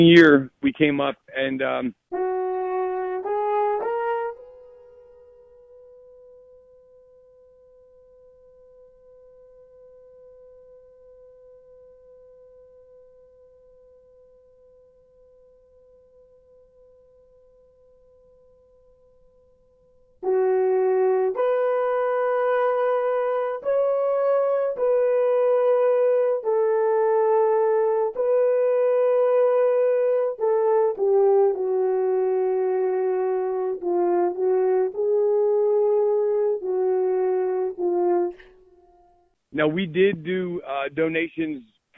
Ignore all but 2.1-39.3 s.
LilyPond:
\new Staff \with { instrumentName = "horn" } { \time 4/4 \tempo 4 = 53 fis'4 gis'8 ais'8 b'2~ | b'1~ | b'1~ | b'1 |
fis'4 b'2 cis''4 | b'4. a'4. b'4~ | b'4 a'8 g'8 fis'2 | f'8 fis'8 gis'4. fis'4 f'8 | }